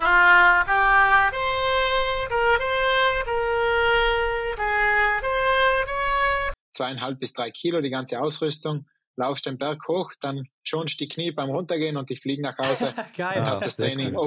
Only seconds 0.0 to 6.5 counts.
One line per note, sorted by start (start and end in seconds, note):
0.00 0.64 F4
0.66 1.32 G4
1.32 2.29 C5
2.30 2.59 A#4
2.59 3.24 C5
3.26 4.57 A#4
4.57 5.22 G#4
5.22 5.86 C5
5.86 6.51 C#5